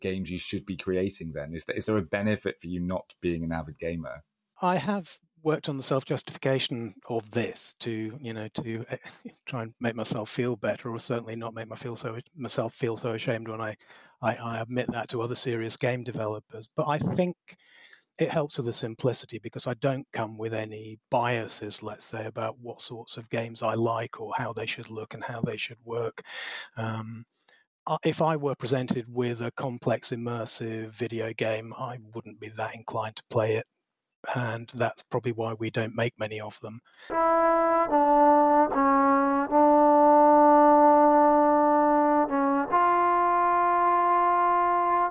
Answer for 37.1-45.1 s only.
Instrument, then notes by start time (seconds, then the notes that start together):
trombone
37.10 E4
37.89 D4
38.74 C#4
39.49 D4
42.28 C#4
42.71 F4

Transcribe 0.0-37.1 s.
games you should be creating then? Is there, is there a benefit for you not being an avid gamer? I have worked on the self justification of this to you know to eh, try and make myself feel better, or certainly not make my feel so myself feel so ashamed when I, I, I admit that to other serious game developers. But I think it helps with the simplicity because I don't come with any biases, let's say, about what sorts of games I like or how they should look and how they should work. Um, if I were presented with a complex, immersive video game, I wouldn't be that inclined to play it and that's probably why we don't make many of them.